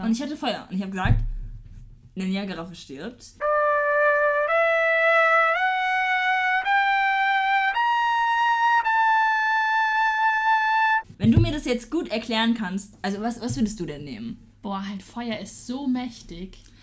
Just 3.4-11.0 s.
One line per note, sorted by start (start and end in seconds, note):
3.40 4.48 D5
4.48 5.54 E5
5.54 6.63 F#5
6.64 7.73 G5
7.74 8.83 A#5
8.84 11.02 A5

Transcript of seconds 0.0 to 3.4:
und ich hatte Feuer. Und ich habe gesagt, Ninja-Giraffe stirbt.